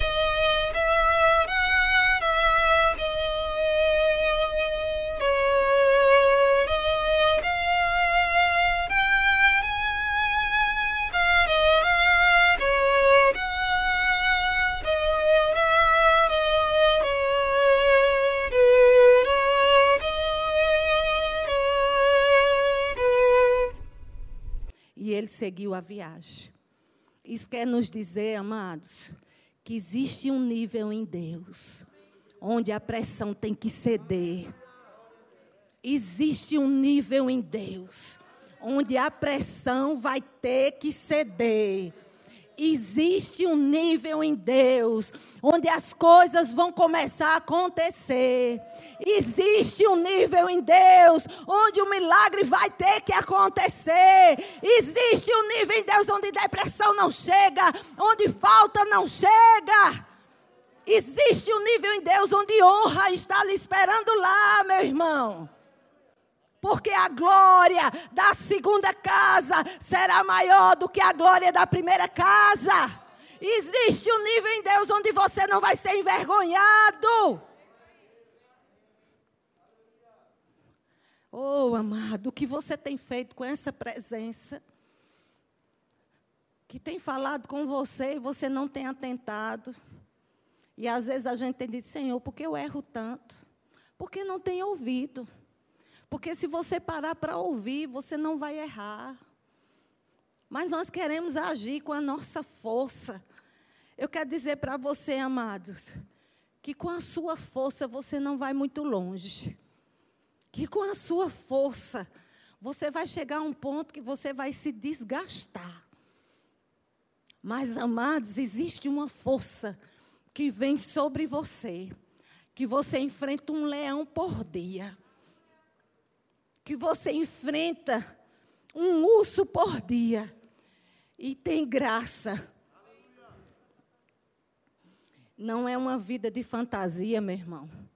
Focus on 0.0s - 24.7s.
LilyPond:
\new Staff \with { instrumentName = "violin" } { \time 4/4 \tempo 4 = 81 dis''4 e''4 fis''4 e''4 | dis''2. cis''4~ | cis''4 dis''4 f''2 | g''4 gis''2 f''8 dis''8 |
f''4 cis''4 fis''2 | dis''4 e''4 dis''4 cis''4~ | cis''4 b'4 cis''4 dis''4~ | dis''4 cis''2 b'4 | }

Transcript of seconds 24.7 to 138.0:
e ele seguiu a viagem. Isso quer nos dizer, amados, que existe um nível em Deus onde a pressão tem que ceder. Existe um nível em Deus onde a pressão vai ter que ceder. Existe um nível em Deus onde as coisas vão começar a acontecer. Existe um nível em Deus onde o milagre vai ter que acontecer. Existe um nível em Deus onde depressão não chega, onde falta não chega. Existe um nível em Deus onde honra está lhe esperando lá, meu irmão porque a glória da segunda casa será maior do que a glória da primeira casa. Existe um nível em Deus onde você não vai ser envergonhado. Oh, amado, o que você tem feito com essa presença? Que tem falado com você e você não tem atentado. E às vezes a gente tem dito, Senhor, por que eu erro tanto? Porque não tem ouvido. Porque se você parar para ouvir, você não vai errar. Mas nós queremos agir com a nossa força. Eu quero dizer para você, amados, que com a sua força você não vai muito longe. Que com a sua força você vai chegar a um ponto que você vai se desgastar. Mas, amados, existe uma força que vem sobre você, que você enfrenta um leão por dia, que você enfrenta um urso por dia, e tem graça. Não é uma vida de fantasia, meu irmão.